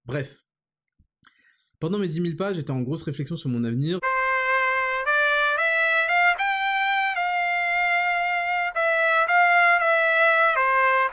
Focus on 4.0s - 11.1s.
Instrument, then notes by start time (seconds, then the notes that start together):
trumpet
4.02 C5
5.05 D5
5.57 E5
6.08 F5
6.38 G5
7.15 F5
8.74 E5
9.27 F5
9.79 E5
10.56 C5